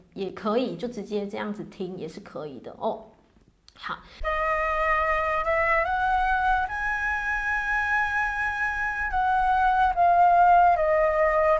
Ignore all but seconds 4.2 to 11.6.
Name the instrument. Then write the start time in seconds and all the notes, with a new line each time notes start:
flute
4.23 D#5
5.44 E5
5.84 F#5
6.68 G#5
9.11 F#5
9.95 F5
10.76 D#5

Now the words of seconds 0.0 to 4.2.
也可以就直接这样子听也是可以的哦。好，